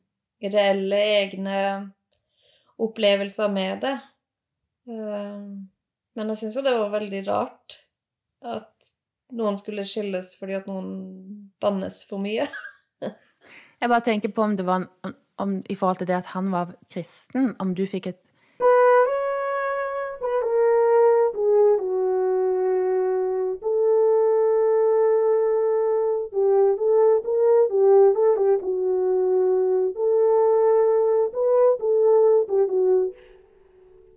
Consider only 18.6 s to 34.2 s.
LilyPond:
\new Staff \with { instrumentName = "horn" } { \time 4/4 \tempo 4 = 132 b'4 cis''2~ cis''8 b'8 | ais'2 gis'4 fis'4~ | fis'2. a'4~ | a'1~ |
a'4 g'4 a'4 ais'4 | g'4 a'8 g'8 fis'2~ | fis'4 a'2. | b'4 a'4. g'8 fis'4 | }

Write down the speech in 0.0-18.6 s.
reelle egne opplevelser med det. Eh, Men jeg syns jo det var veldig rart at noen skulle skilles fordi at noen bannes for mye. Jeg bare tenker på om det var en, om, I forhold til det at han var kristen, om du fikk et